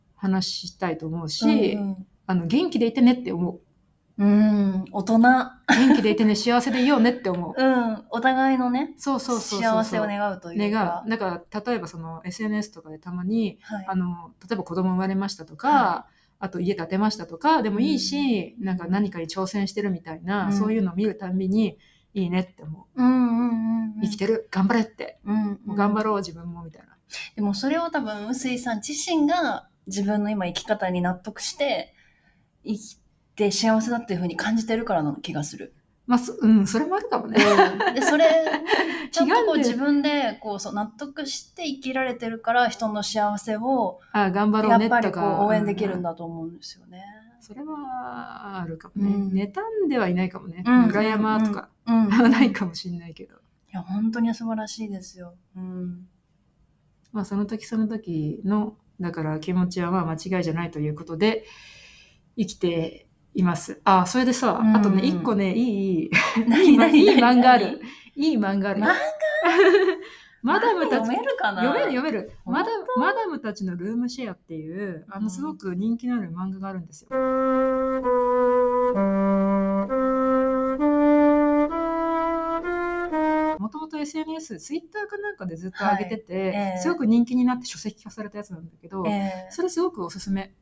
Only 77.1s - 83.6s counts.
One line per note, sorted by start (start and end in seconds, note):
77.10 78.01 C4
78.01 78.93 B3
78.93 79.86 G3
79.87 80.78 C4
80.78 81.69 D4
81.69 82.61 E4
82.62 83.08 F4
83.10 83.57 D#4